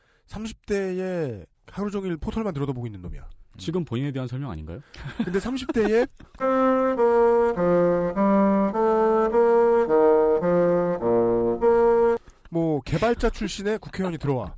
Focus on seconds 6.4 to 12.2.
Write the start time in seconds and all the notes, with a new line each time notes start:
6.40 C4
6.96 A#3
7.55 F3
8.15 G3
8.72 A3
9.31 A#3
9.86 D#3
10.40 F3
10.99 A#2
11.60 A#3